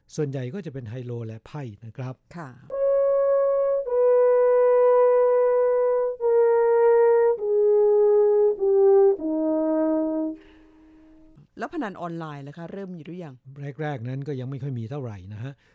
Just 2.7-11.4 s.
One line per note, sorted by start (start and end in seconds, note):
2.70 3.86 C#5
3.86 6.19 B4
6.19 7.37 A#4
7.38 8.55 G#4
8.57 9.16 G4
9.18 10.36 D#4